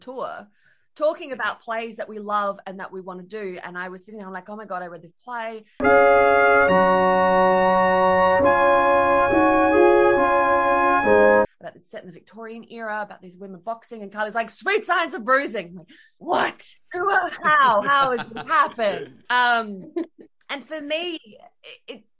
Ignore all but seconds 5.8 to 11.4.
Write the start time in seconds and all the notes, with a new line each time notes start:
5.80 C#4 G#4 C#5 F5
6.67 F#3 F#4 A#5
8.39 C#4 F4 G#5
9.30 D#4 F#4
9.72 F4 G#4
10.16 C#4 F4
11.03 G#3 D#4 C5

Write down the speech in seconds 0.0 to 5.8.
tour talking about plays that we love and that we want to do. And I was sitting there, I'm like, oh my God, I read this play